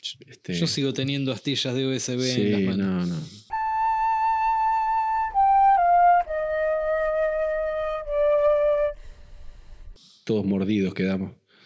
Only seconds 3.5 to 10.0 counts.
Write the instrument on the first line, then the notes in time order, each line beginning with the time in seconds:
flute
3.50 A5
5.32 G5
5.77 F5
6.26 D#5
8.04 D5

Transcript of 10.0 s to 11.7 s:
Todos mordidos quedamos.